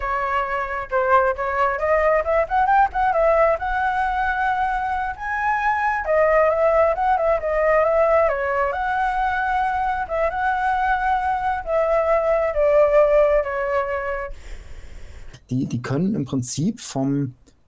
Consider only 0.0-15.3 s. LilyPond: \new Staff \with { instrumentName = "flute" } { \time 4/4 \tempo 4 = 134 cis''2 c''4 cis''4 | dis''4 e''8 fis''8 g''8 fis''8 e''4 | fis''2.~ fis''8 gis''8~ | gis''4. dis''4 e''4 fis''8 |
e''8 dis''4 e''4 cis''4 fis''8~ | fis''2~ fis''8 e''8 fis''4~ | fis''2 e''2 | d''2 cis''2 | }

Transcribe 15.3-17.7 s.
die, die können im Prinzip vom